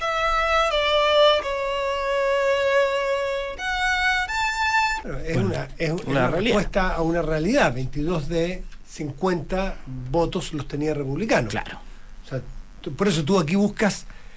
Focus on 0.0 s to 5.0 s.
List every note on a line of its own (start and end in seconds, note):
0.00 0.70 E5
0.70 1.42 D5
1.42 3.56 C#5
3.58 4.28 F#5
4.28 4.99 A5